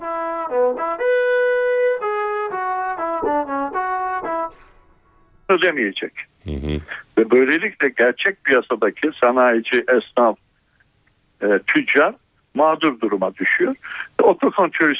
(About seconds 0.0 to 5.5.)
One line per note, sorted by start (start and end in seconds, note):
0.00 0.49 E4
0.49 0.74 B3
0.77 0.99 E4
0.99 1.98 B4
2.01 2.50 G#4
2.51 2.98 F#4
2.98 3.22 E4
3.25 3.46 D4
3.46 3.71 C#4
3.73 4.23 F#4
4.24 4.49 E4